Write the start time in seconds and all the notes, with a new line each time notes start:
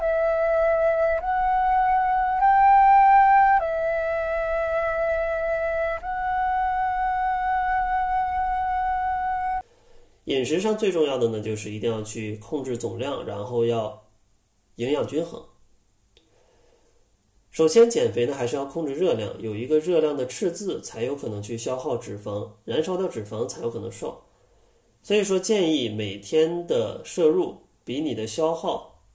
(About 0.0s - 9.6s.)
0.00 E5
1.20 F#5
2.41 G5
3.59 E5
6.01 F#5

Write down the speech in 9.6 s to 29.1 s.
饮食上最重要的呢，就是一定要去控制总量，然后要营养均衡。首先，减肥呢还是要控制热量，有一个热量的赤字，才有可能去消耗脂肪，燃烧掉脂肪才有可能瘦。所以说，建议每天的摄入比你的消耗